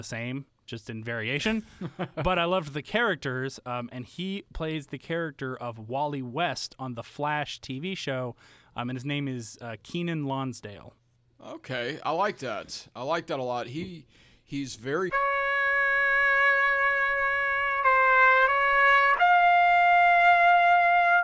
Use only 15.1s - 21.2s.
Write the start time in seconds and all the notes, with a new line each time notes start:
15.11 C#5
17.84 C5
18.47 C#5
19.19 F5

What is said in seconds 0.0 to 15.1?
same, just in variation. but I loved the characters, um, and he plays the character of Wally West on the Flash TV show, um, and his name is uh, Keiynan Lonsdale. Okay, I like that. I like that a lot. He he's very